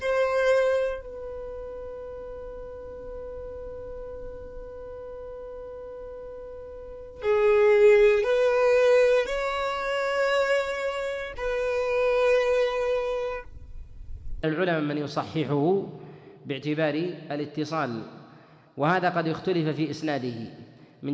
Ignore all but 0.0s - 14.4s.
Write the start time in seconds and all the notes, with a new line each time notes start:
0.00 C5
1.01 B4
7.21 G#4
8.23 B4
9.26 C#5
11.37 B4